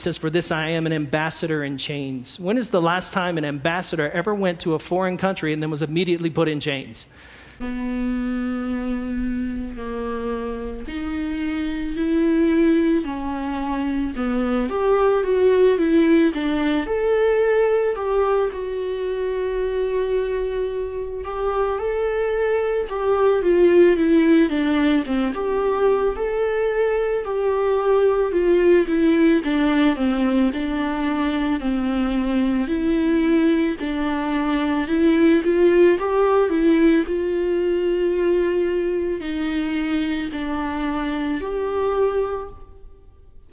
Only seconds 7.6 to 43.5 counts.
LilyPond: \new Staff \with { instrumentName = "viola" } { \time 4/4 \tempo 4 = 55 b2 ais4 dis'4 | e'4 cis'4 b8 g'8 fis'8 e'8 | d'8 a'4 g'8 fis'2~ | fis'8 g'8 a'4 g'8 f'8 e'8 d'8 |
c'16 g'8. a'4 g'4 f'8 e'8 | d'8 c'8 d'4 c'4 e'4 | d'4 e'8 f'8 g'8 e'8 f'4~ | f'4 dis'4 d'4 g'4 | }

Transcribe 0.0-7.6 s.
He says, "For this I am an ambassador in chains." When is the last time an ambassador ever went to a foreign country and then was immediately put in chains?